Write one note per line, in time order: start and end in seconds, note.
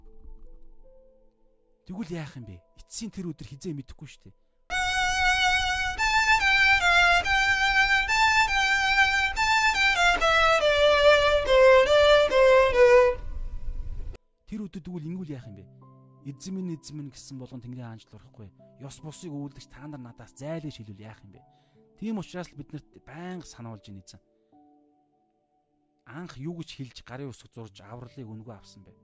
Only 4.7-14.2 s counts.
4.70 5.97 F#5
5.98 6.40 A5
6.40 6.80 G5
6.80 7.22 F5
7.24 8.07 G5
8.07 8.47 A5
8.47 9.32 G5
9.36 9.74 A5
9.74 9.95 G5
9.95 10.16 F5
10.20 10.60 E5
10.60 11.45 D5
11.46 11.86 C5
11.86 12.28 D5
12.30 12.72 C5
12.73 13.15 B4